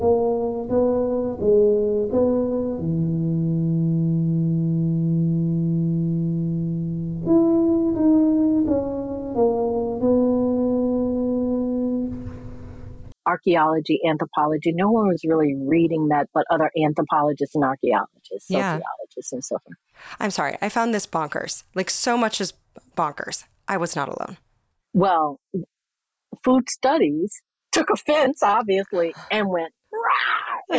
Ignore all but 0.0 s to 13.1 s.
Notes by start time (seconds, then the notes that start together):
0.00 A#3
0.69 B3
1.40 G#3
2.12 B3
2.78 E3
7.26 E4
7.95 D#4
8.67 C#4
9.35 A#3
10.00 B3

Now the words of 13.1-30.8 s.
Archaeology, anthropology. No one was really reading that, but other anthropologists and archaeologists, yeah. sociologists, and so forth. I'm sorry. I found this bonkers. Like so much is bonkers. I was not alone. Well, food studies took offense, obviously, and went, Rah!